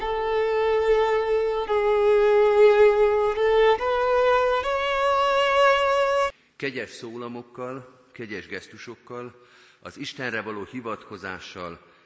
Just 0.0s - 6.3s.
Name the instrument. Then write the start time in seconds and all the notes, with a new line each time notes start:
violin
0.00 A4
1.67 G#4
3.36 A4
3.78 B4
4.62 C#5